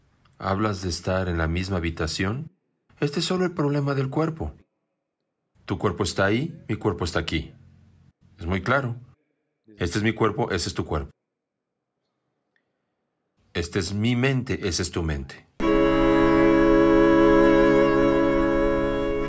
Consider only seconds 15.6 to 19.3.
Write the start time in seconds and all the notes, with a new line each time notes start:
15.60 C#3 G#3 E4 C#5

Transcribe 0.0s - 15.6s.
Hablas de estar en la misma habitación. Este es solo el problema del cuerpo. Tu cuerpo está ahí, mi cuerpo está aquí. Es muy claro. Este es mi cuerpo, ese es tu cuerpo. Este es mi mente, esa es tu mente.